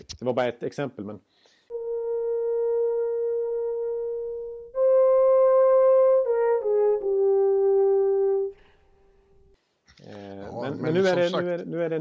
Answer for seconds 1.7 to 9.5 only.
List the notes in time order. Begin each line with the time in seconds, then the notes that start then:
1.70 A#4
4.73 C5
6.25 A#4
6.62 G#4
7.01 G4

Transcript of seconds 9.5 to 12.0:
Eh, ja, men, men, men, nu, är det, sagt, nu, är, nu är det en